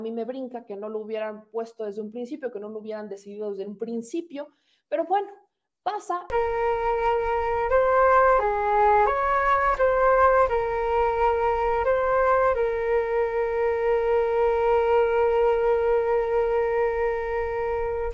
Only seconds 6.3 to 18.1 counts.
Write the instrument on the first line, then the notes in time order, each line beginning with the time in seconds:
flute
6.30 A#4
7.70 C5
8.39 G#4
9.06 C#5
9.78 C5
10.48 A#4
11.84 C5
12.54 A#4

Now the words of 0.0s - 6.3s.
mí me brinca que no lo hubieran puesto desde un principio, que no lo hubieran decidido desde un principio, pero bueno, pasa